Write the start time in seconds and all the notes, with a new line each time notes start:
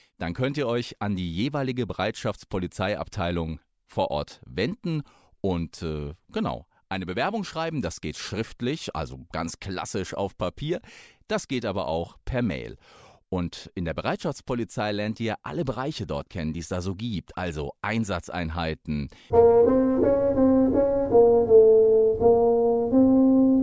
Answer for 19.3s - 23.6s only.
19.33 A#3
19.65 C4
20.02 C#4
20.35 C4
20.73 C#4
21.11 A#3
21.46 A3
22.20 A#3
22.91 C4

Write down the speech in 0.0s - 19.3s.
dann könnt ihr euch an die jeweilige Bereitschaftspolizeiabteilung vor Ort wenden und äh, genau, eine Bewerbung schreiben, das geht schriftlich, also ganz klassisch auf Papier, das geht aber auch per Mail. Und in der Bereitschaftspolizei lernt ihr alle Bereiche dort kennen, die es da so gibt, also Einsatzeinheiten,